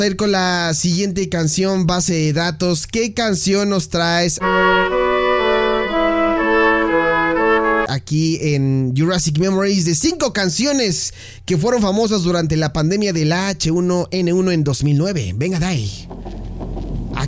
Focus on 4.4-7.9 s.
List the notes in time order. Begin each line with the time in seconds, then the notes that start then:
4.40 F#3 F#4 A#4 C#5
4.88 B3 B4 D5
5.37 A3
5.84 G#3 E4 E5
6.36 A3 A4 C#5
6.86 E3 G#4 B4
7.34 A3 A4 C#5
7.63 G#4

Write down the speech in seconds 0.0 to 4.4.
a ir con la siguiente canción base de datos. ¿Qué canción nos traes